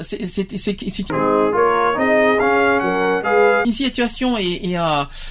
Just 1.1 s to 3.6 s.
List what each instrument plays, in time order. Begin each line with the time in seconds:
1.10 tuba G#3, trombone C4, horn D#4, trumpet G#4
1.52 tuba A#3, trombone F4, horn A#4, trumpet C#5
1.94 tuba C4, trombone D#4, horn G#4, trumpet D#5
2.39 tuba C#4, trombone C#4, trumpet F5
2.79 tuba F#3, horn A#4, trumpet F#5
3.22 tuba G#3, trombone G#4, horn B4, trumpet F5